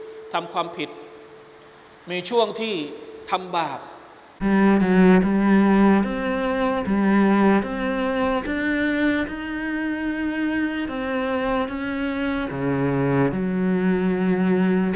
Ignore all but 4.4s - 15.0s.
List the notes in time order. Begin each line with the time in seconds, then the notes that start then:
4.40 G3
4.81 F#3
5.23 G3
6.03 C4
6.85 G3
7.62 C4
8.45 D4
9.26 D#4
10.88 C4
11.68 C#4
12.50 C#3
13.32 F#3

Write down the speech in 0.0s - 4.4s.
ทำความผิดมีช่วงที่ทำบาป